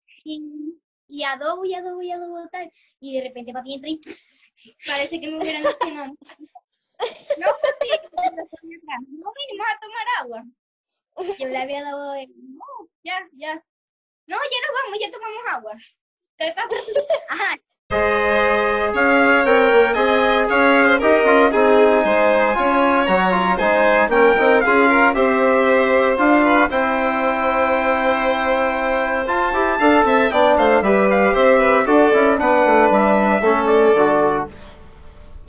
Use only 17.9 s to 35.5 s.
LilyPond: <<
  \new Staff \with { instrumentName = "trumpet" } { \time 4/4 \tempo 4 = 116 dis''2 f''4 g''4 | gis''4 f''4 dis''4 gis''4~ | gis''2 ais''4 gis''4 | g''4 f''4 e''2 |
f''4 g''2.~ | g''2 a''2 | g''8 f''8 e''8 f''8 e''4 d''4 | fis''4 e''4. d''4. | }
  \new Staff \with { instrumentName = "violin" } { \time 4/4 c''2 cis''2 | dis''4 cis''8. c''16 ais'4 gis'4 | c''4 cis''2 c''4 | ais'4 gis'8 ais'8 c''2~ |
c''8 b'8 c''2.~ | c''2. f''8 e''8 | d''8 c''8 b'4 c''8 b'8 a'4 | b'2 a'2 | }
  \new Staff \with { instrumentName = "trombone" } { \time 4/4 gis'2. ais'4 | gis'2 g'8 f'8 dis'4~ | dis'4 f'4 fis'8 f'8 dis'4 | cis'8 dis'8 f'4 g'2 |
f'4 e'2.~ | e'2 f'8 g'8 a'4 | d'4 g'2 fis'8 e'8 | d'2 cis'4 fis'4 | }
  \new Staff \with { instrumentName = "bassoon" } { \time 4/4 gis2 cis'4 c'8 ais8 | c'4 cis'4 dis'8 cis'8 c'4 | gis4 cis'4 fis4 gis4 | ais8 c'8 cis'4 c'2 |
d'4 c'2.~ | c'2 f'8 e'8 d'8 c'8 | b8 a8 g4 c'4 d'8 cis'8 | b8 a8 g4 a4 d4 | }
>>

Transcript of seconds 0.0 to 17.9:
y, y adobo y adobo y adobo tal. Y de repente papi entra y parece que me hubieran accionado. No, no vinimos a tomar agua. Yo le había dado el, no, ya, ya. No, ya nos vamos, ya tomamos agua. Ajá.